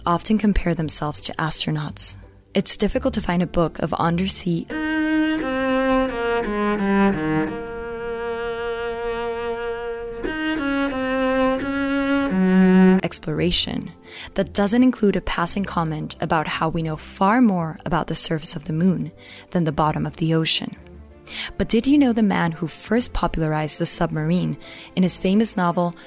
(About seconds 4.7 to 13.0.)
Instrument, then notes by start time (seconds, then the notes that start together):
cello
4.70 D#4
5.41 C4
6.09 A#3
6.45 G#3
6.78 G3
7.13 D#3
7.48 A#3
10.25 D#4
10.58 C#4
10.90 C4
11.61 C#4
12.30 F#3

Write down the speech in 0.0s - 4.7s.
often compare themselves to astronauts. It's difficult to find a book of undersea